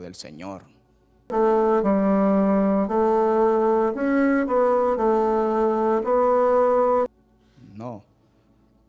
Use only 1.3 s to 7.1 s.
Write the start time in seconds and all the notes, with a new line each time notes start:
1.30 A3
1.82 G3
2.87 A3
3.94 C#4
4.47 B3
4.97 A3
6.04 B3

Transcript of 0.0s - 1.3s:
del Señor.